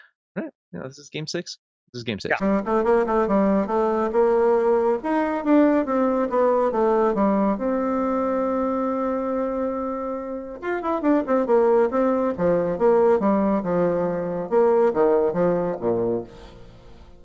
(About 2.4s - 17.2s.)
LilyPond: \new Staff \with { instrumentName = "bassoon" } { \time 4/4 \tempo 4 = 139 g8 a8 ais8 a8 g4 a4 | ais2 dis'4 d'4 | c'4 b4 a4 g4 | c'1~ |
c'2. f'8 e'8 | d'8 c'8 ais4 c'4 f4 | ais4 g4 f2 | ais4 dis4 f4 ais,4 | }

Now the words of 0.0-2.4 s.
Right? This is game six. This is game six.